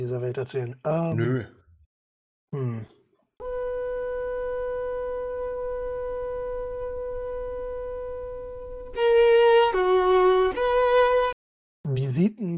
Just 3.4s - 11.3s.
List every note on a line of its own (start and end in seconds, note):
3.40 8.93 B4
8.95 9.73 A#4
9.73 10.52 F#4
10.55 11.33 B4